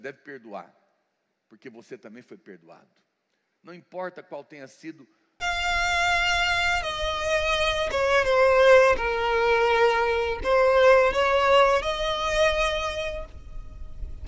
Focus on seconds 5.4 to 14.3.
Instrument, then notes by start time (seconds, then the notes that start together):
violin
5.40 F5
6.82 D#5
7.91 C#5
8.24 C5
8.96 A#4
10.43 C5
11.13 C#5
11.82 D#5